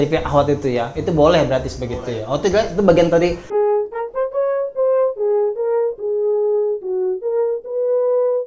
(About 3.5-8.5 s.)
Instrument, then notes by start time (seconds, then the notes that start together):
horn
3.50 G#4
3.91 A#4
4.14 C5
4.31 C#5
4.75 C5
5.16 G#4
5.55 A#4
5.98 G#4
6.81 F#4
7.21 A#4
7.64 B4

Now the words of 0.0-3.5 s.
dari pihak ahwat itu ya. Itu boleh berarti seperti itu ya oh itu, itu bagian dari